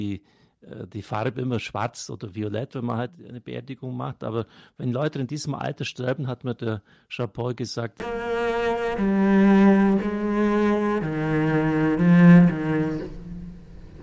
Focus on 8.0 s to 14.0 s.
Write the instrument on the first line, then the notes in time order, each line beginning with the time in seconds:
cello
8.00 A#3
8.97 G3
10.01 G#3
11.01 D#3
11.98 F3
12.50 D#3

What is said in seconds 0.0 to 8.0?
die, äh, die Farbe immer schwarz oder violett, wenn man halt eine Beerdigung macht, aber wenn Leute in diesem Alter sterben, hat mir der Jean-Paul gesagt,